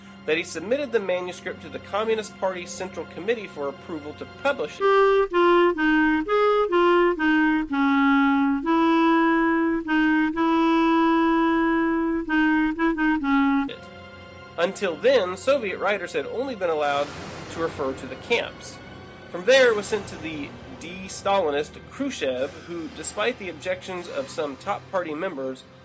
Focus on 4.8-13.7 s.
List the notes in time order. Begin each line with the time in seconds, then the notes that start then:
4.80 G4
5.30 F4
5.74 D#4
6.25 G#4
6.69 F4
7.15 D#4
7.70 C#4
8.63 E4
9.84 D#4
10.33 E4
12.25 D#4
12.75 E4
12.94 D#4
13.19 C#4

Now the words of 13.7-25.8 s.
it. Until then, Soviet writers had only been allowed to refer to the camps. From there, it was sent to the de-Stalinist Khrushchev, who, despite the objections of some top party members,